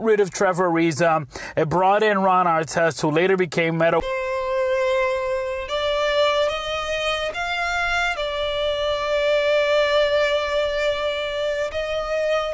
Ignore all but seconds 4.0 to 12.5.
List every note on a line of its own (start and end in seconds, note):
4.01 5.68 C5
5.68 6.48 D5
6.48 7.31 D#5
7.33 8.16 F5
8.16 11.70 D5
11.71 12.54 D#5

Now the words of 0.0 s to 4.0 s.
rid of Trevor Ariza. It brought in Ron Artest, who later became Metta